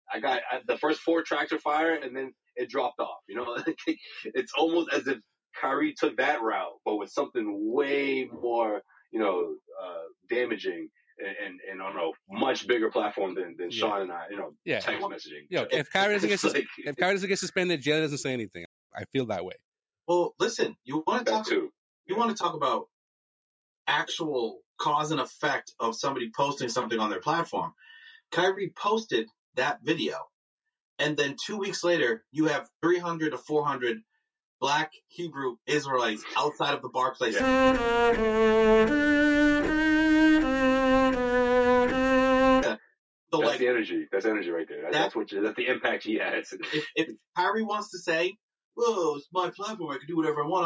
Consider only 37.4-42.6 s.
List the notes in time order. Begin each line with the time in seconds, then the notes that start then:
37.40 C4
37.75 A#3
38.16 A3
38.87 D4
39.67 D#4
40.41 C4
41.13 B3
41.90 C4